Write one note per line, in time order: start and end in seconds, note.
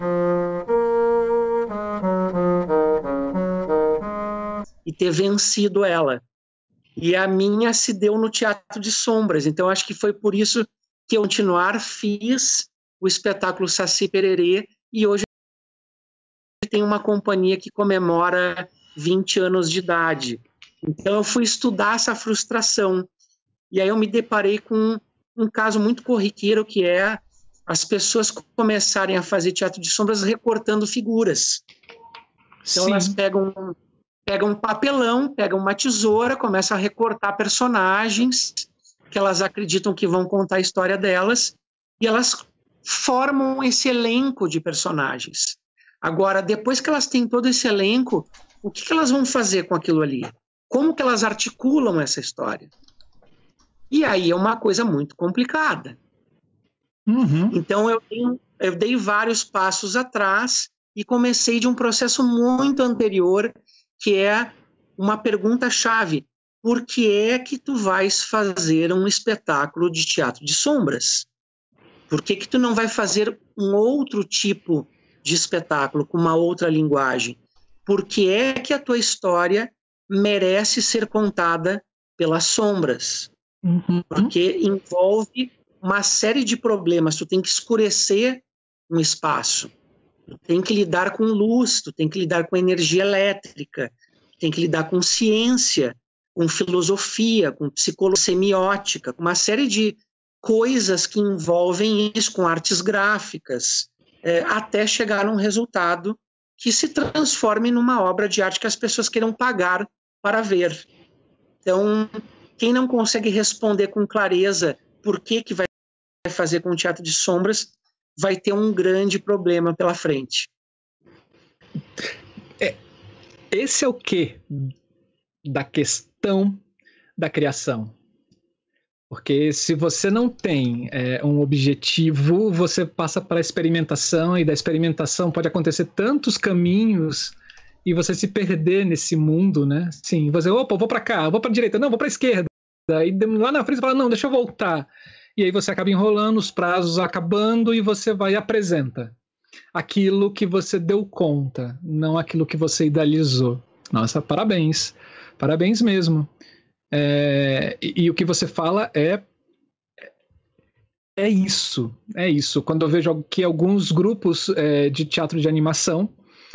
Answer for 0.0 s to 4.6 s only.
0.00 0.64 F3
0.67 1.67 A#3
1.68 2.01 G#3
2.01 2.32 F#3
2.32 2.65 F3
2.66 3.00 D#3
3.02 3.32 C#3
3.32 3.66 F#3
3.66 3.99 D#3
3.99 4.64 G#3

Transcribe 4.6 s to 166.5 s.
e ter vencido ela. E a minha se deu no Teatro de Sombras. Então, acho que foi por isso que eu, continuar, fiz o espetáculo Saci Pererê e hoje tem uma companhia que comemora 20 anos de idade. Então, eu fui estudar essa frustração. E aí eu me deparei com um caso muito corriqueiro que é as pessoas começarem a fazer teatro de sombras recortando figuras. Então Sim. elas pegam pegam um papelão, pegam uma tesoura, começam a recortar personagens que elas acreditam que vão contar a história delas e elas formam esse elenco de personagens. Agora, depois que elas têm todo esse elenco, o que, que elas vão fazer com aquilo ali? Como que elas articulam essa história? E aí é uma coisa muito complicada. Uhum. Então eu, tenho, eu dei vários passos atrás e comecei de um processo muito anterior, que é uma pergunta-chave. Por que é que tu vais fazer um espetáculo de teatro de sombras? Por que, que tu não vai fazer um outro tipo de espetáculo, com uma outra linguagem? Por que é que a tua história merece ser contada pelas sombras? Uhum. Porque envolve uma série de problemas. Tu tem que escurecer um espaço, tu tem que lidar com luz, tu tem que lidar com energia elétrica, tu tem que lidar com ciência, com filosofia, com psicologia semiótica, com uma série de coisas que envolvem isso, com artes gráficas, é, até chegar num resultado que se transforme numa obra de arte que as pessoas queiram pagar para ver. Então, quem não consegue responder com clareza por que, que vai fazer com o teatro de sombras, vai ter um grande problema pela frente. É, esse é o que da questão da criação. Porque se você não tem é, um objetivo, você passa para a experimentação, e da experimentação pode acontecer tantos caminhos e você se perder nesse mundo, né? Sim, você, opa, vou para cá, vou para direita, não, vou para esquerda. Aí lá na frente você fala, não, deixa eu voltar. E aí você acaba enrolando, os prazos acabando e você vai e apresenta aquilo que você deu conta, não aquilo que você idealizou. Nossa, parabéns. Parabéns mesmo. É, e, e, o que você fala é é isso, é isso. Quando eu vejo que alguns grupos é, de teatro de animação